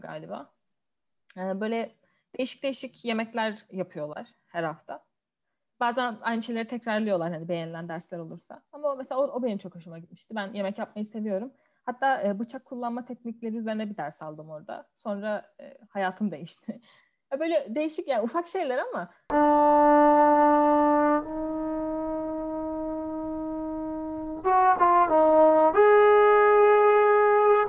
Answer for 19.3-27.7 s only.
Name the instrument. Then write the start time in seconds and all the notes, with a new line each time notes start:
trombone
19.30 D4
21.22 D#4
24.43 F#4
24.78 F4
25.09 D#4
25.73 G#4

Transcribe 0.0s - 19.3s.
galiba. Ee, böyle değişik değişik yemekler yapıyorlar her hafta. Bazen aynı şeyleri tekrarlıyorlar hani beğenilen dersler olursa. Ama mesela o, o benim çok hoşuma gitmişti. Ben yemek yapmayı seviyorum. Hatta e, bıçak kullanma teknikleri üzerine bir ders aldım orada. Sonra hayatım değişti. böyle değişik yani ufak şeyler ama